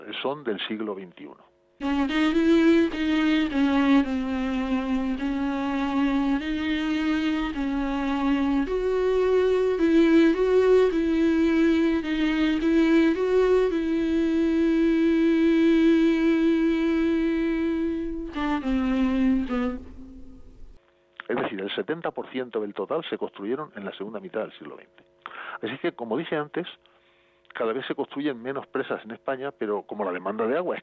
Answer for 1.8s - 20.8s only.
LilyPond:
\new Staff \with { instrumentName = "viola" } { \time 4/4 \tempo 4 = 107 cis'8 dis'8 e'4 dis'4 cis'4 | c'2 cis'2~ | cis'16 dis'2 cis'4.~ cis'16~ | cis'16 fis'2 e'4 fis'8.~ |
fis'16 e'2 dis'4 e'8.~ | e'16 fis'4 e'2~ e'8.~ | e'1~ | e'4. d'8 c'4. b8 | }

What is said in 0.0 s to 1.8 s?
son del siglo XXI.